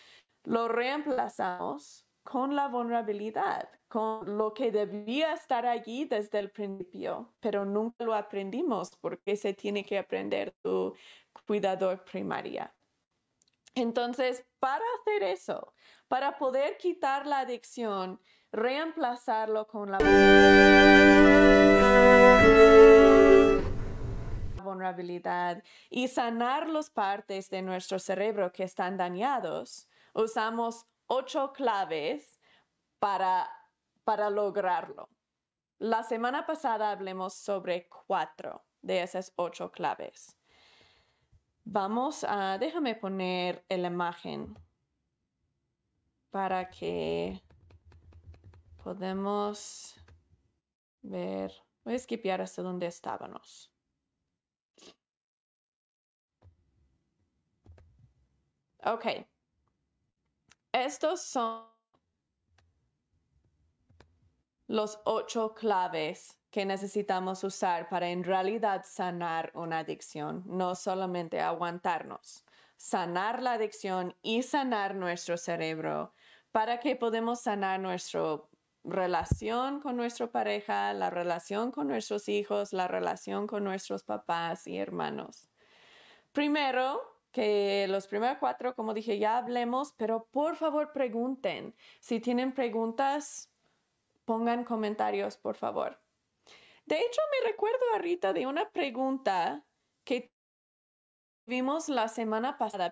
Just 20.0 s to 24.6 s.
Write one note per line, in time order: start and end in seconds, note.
20.00 22.39 G3
20.00 21.76 D4
20.00 22.41 B4
20.00 21.21 G5
21.23 23.59 E5
21.81 22.39 B3
22.40 23.58 A3
22.40 23.58 C#4
22.40 23.00 A4
23.00 23.59 G4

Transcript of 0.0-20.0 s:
Lo reemplazamos con la vulnerabilidad, con lo que debía estar allí desde el principio, pero nunca lo aprendimos porque se tiene que aprender tu cuidador primaria. Entonces, para hacer eso, para poder quitar la adicción, reemplazarlo con la